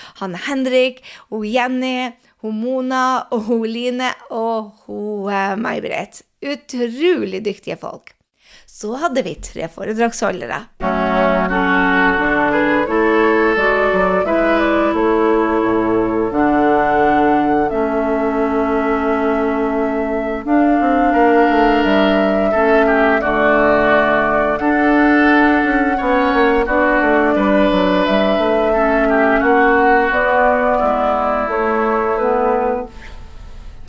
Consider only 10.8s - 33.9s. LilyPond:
<<
  \new Staff \with { instrumentName = "flute" } { \time 4/4 \tempo 4 = 87 fis'4 a'4. b'8 cis''4 | d''4 e''8 d''8 cis''2 | fis''2 e''2~ | e''2 f''2 |
e''2 d''2 | fis''2. d''4~ | d''4 e''2 fis''4 | d''2 cis''4 b'4 | }
  \new Staff \with { instrumentName = "oboe" } { \time 4/4 cis'4 fis'4. gis'8 a'4~ | a'4 b'4 a'2~ | a'1~ | a'2. ais'4~ |
ais'4 a'8 g'8 fis'2 | a'2 cis''4 fis'4 | b'2 a'8 g'8 fis'4~ | fis'4 e'2. | }
  \new Staff \with { instrumentName = "clarinet" } { \time 4/4 a4 cis'4 d'4 e'4 | fis'4 e'2. | d'2 cis'2~ | cis'2 d'2~ |
d'4 cis'4 a2 | d'2 cis'4 d'4~ | d'2 cis'2 | b2 a4 b4 | }
  \new Staff \with { instrumentName = "bassoon" } { \time 4/4 fis2 d4 a4 | gis8 fis8 gis4 a4 a,4 | d2 a2~ | a2 d'8 c'8 ais8 a8 |
g4 a4 d2 | d'4. cis'8 b8 ais8 b8 a8 | g8 fis8 g8 a4. ais4 | b4 gis4 a2 | }
>>